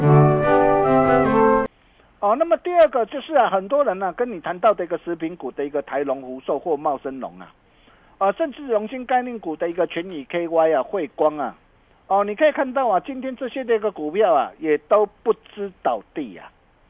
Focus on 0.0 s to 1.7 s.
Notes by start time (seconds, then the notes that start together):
0.00 D3 A3 F#4 D5
0.42 B3 D4 G4
0.83 C4 E5
1.07 B3
1.23 A3 A4 C5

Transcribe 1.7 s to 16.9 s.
哦，那么第二个就是啊，很多人呢跟你谈到的一个食品股的一个台龙、福寿或茂生龙啊，啊，甚至荣兴概念股的一个全宇 KY 啊、汇光啊，哦，你可以看到啊，今天这些的一个股票啊，也都不知倒地呀。